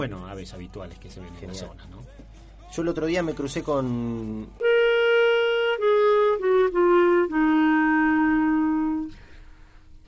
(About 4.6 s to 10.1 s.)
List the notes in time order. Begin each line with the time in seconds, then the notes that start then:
4.60 A#4
5.78 G#4
6.39 F#4
6.71 F4
7.28 D#4